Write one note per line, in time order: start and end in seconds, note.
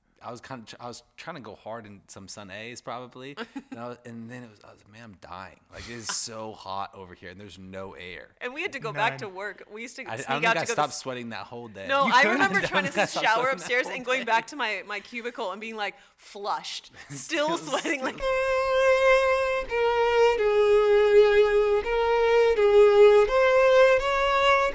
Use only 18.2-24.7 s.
18.20 19.65 C5
19.69 20.38 A#4
20.38 21.82 G#4
21.83 22.56 A#4
22.56 23.28 G#4
23.28 23.99 C5
23.99 24.71 C#5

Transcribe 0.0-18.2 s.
I was kind of, I was trying to go hard in some sun A's probably, and, I was, and then it was, I was, like man, I'm dying. Like it is so hot over here, and there's no air. And we had to go back to work. We used to I, I sneak don't out think I to go stopped to sweating that whole day. No, You I remember trying to think I shower upstairs and going day. back to my, my cubicle and being like flushed, still, Still- sweating.